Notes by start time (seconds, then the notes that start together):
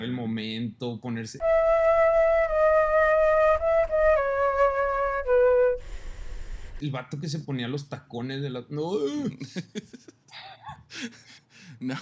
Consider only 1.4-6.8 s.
1.40 E5
2.48 D#5
3.59 E5
3.89 D#5
4.15 C#5
5.24 B4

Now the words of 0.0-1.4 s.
el momento, ponerse.